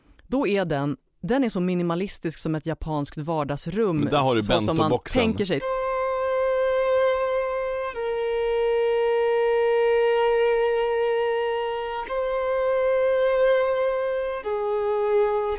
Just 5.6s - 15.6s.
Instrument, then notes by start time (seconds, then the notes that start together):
violin
5.60 C5
7.94 A#4
12.08 C5
14.43 G#4